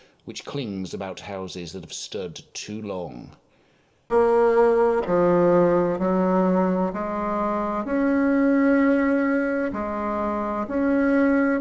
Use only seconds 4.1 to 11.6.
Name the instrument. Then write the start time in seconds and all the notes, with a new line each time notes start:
bassoon
4.10 A#3
5.06 F3
5.98 F#3
6.93 G#3
7.84 C#4
9.72 G#3
10.67 C#4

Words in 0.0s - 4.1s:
which clings about houses that have stood too long.